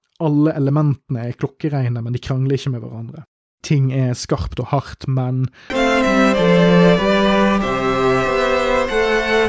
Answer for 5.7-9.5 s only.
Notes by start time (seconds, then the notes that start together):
5.70 A3 C4 C5 F5
6.02 G3 E5
6.33 F3 A4 D5
6.96 G3 G4 B4
7.61 C3 C5 E5
8.25 B3
8.87 A3 A4 F#5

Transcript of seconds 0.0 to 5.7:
Alle elementene er klokkereine, men de krangler ikke med hverandre ting er skarpt og hardt, men